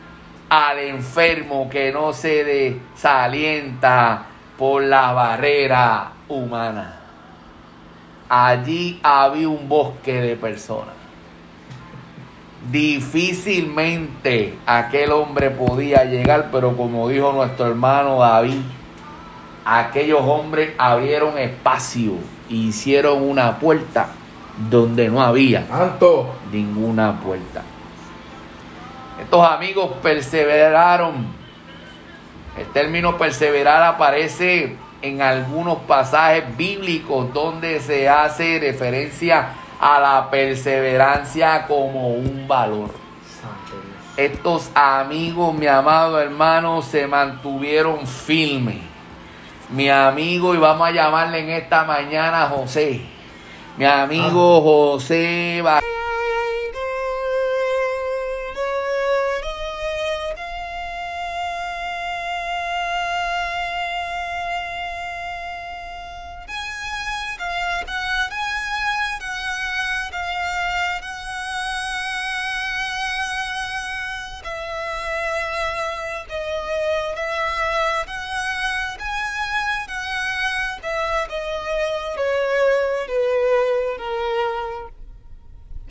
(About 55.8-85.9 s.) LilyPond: \new Staff \with { instrumentName = "violin" } { \time 4/4 \tempo 4 = 66 ais'4 c''2 cis''4 | dis''4 f''2.~ | f''2.~ f''8. gis''16~ | gis''8. f''8 fis''8 gis''4 fis''4 f''16~ |
f''8. fis''2.~ fis''16~ | fis''8 e''2 dis''4 e''8~ | e''8 fis''4 gis''4 fis''4 e''8 | dis''4 cis''4 b'4 ais'4 | }